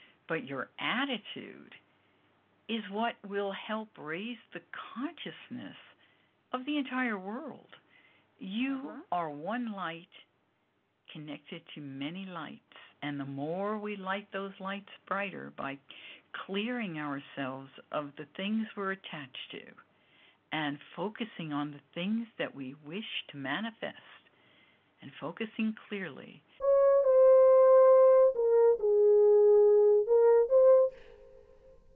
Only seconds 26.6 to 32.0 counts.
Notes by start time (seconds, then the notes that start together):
26.60 C#5
27.03 C5
28.35 A#4
28.79 G#4
30.06 A#4
30.49 C5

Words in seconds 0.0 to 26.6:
but your attitude is what will help raise the consciousness of the entire world. You uh-huh. are one light connected to many lights, and the more we light those lights brighter by clearing ourselves of the things we're attached to and focusing on the things that we wish to manifest and focusing clearly,